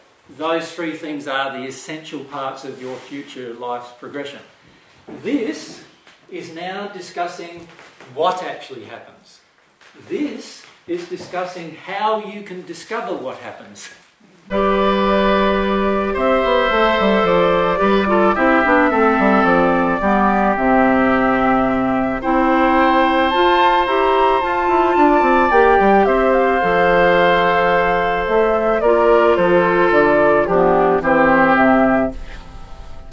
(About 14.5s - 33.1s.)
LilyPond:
<<
  \new Staff \with { instrumentName = "flute" } { \time 4/4 \tempo 4 = 109 d''2. e''4~ | e''4 d''2 e''4~ | e''4 d''2 e''4~ | e''2 g''2 |
a''4 ais''4 a''2 | g''4 e''8 f''2~ f''8~ | f''4 e''4 d''4 c''4 | d''4 g'4 c''4 e''4 | }
  \new Staff \with { instrumentName = "oboe" } { \time 4/4 b'2. c''4~ | c''2 b'8 a'8 g'4 | a'2 g'2~ | g'2 c''2~ |
c''2. d''4~ | d''4 c''2.~ | c''2 ais'4 a'4~ | a'4 d'4 g'2 | }
  \new Staff \with { instrumentName = "clarinet" } { \time 4/4 g'1 | a'2 g'8 f'8 e'8 d'8 | c'2 b4 c'4~ | c'2 e'2 |
f'4 g'4 f'2 | g'2 a'2~ | a'2 f'2~ | f'4 b4 c'2 | }
  \new Staff \with { instrumentName = "bassoon" } { \time 4/4 g2. c'8 b8 | a8 g8 f4 g4 c'8 b8 | a8 g8 f4 g4 c4~ | c2 c'2 |
f'4 e'4 f'8 e'8 d'8 c'8 | ais8 g8 c'4 f2~ | f4 a4 ais4 f4 | d4 f4 e4 c4 | }
>>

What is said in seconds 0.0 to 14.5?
those three things are the essential parts of your future life's progression. This is now discussing what actually happens. This is discussing how you can discover what happens.